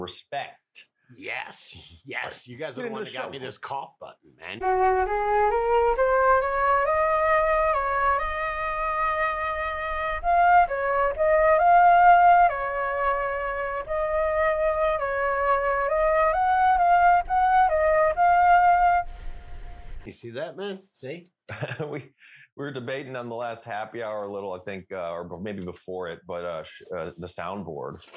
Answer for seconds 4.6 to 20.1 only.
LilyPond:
\new Staff \with { instrumentName = "flute" } { \time 4/4 \tempo 4 = 133 fis'4 gis'4 ais'4 c''4 | cis''4 dis''2 cis''4 | dis''1~ | dis''8 f''4 cis''4 dis''4 f''8~ |
f''4. cis''2~ cis''8~ | cis''8 dis''2~ dis''8 cis''4~ | cis''4 dis''4 fis''4 f''4 | fis''4 dis''4 f''2 | }